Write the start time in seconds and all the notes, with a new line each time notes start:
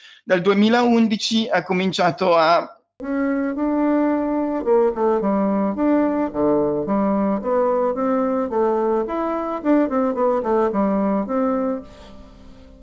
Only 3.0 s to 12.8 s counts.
3.00 C#4
3.55 D4
4.64 A#3
4.94 A3
5.20 G3
5.75 D4
6.32 D3
6.86 G3
7.41 B3
7.94 C4
8.49 A3
9.07 E4
9.63 D4
9.89 C4
10.14 B3
10.43 A3
10.71 G3
11.26 C4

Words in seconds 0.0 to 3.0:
dal 2011 ha cominciato a